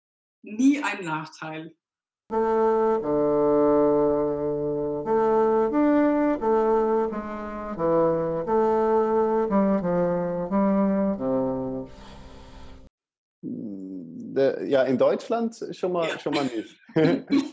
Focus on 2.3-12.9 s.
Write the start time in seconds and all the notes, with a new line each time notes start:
2.30 A3
3.02 D3
5.04 A3
5.70 D4
6.40 A3
7.11 G#3
7.76 E3
8.45 A3
9.49 G3
9.81 F3
10.49 G3
11.16 C3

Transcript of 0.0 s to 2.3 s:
nie ein Nachteil.